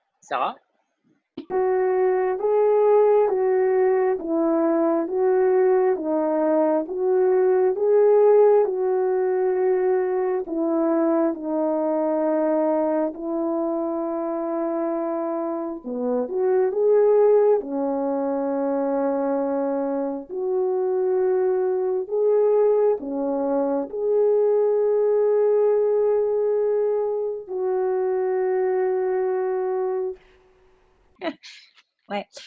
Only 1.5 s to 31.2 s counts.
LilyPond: \new Staff \with { instrumentName = "horn" } { \time 4/4 \tempo 4 = 67 fis'4 gis'4 fis'4 e'4 | fis'4 dis'4 fis'4 gis'4 | fis'2 e'4 dis'4~ | dis'4 e'2. |
b8 fis'8 gis'4 cis'2~ | cis'4 fis'2 gis'4 | cis'4 gis'2.~ | gis'4 fis'2. | }